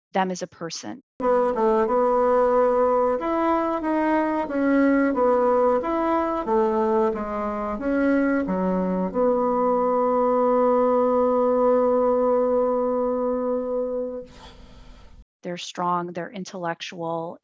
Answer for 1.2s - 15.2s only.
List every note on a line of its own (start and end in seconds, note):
1.20 1.53 B3
1.54 1.87 A3
1.87 3.18 B3
3.19 3.81 E4
3.81 4.47 D#4
4.48 5.14 C#4
5.14 5.80 B3
5.82 6.45 E4
6.45 7.11 A3
7.14 7.78 G#3
7.78 8.44 C#4
8.46 9.11 F#3
9.11 14.22 B3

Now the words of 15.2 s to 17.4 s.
They're strong, they're intellectual.